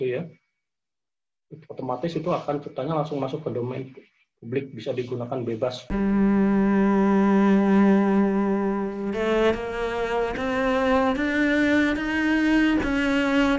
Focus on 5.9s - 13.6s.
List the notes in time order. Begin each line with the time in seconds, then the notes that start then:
5.90 G3
9.13 A3
9.53 A#3
10.36 C4
11.16 D4
11.96 D#4
12.83 C#4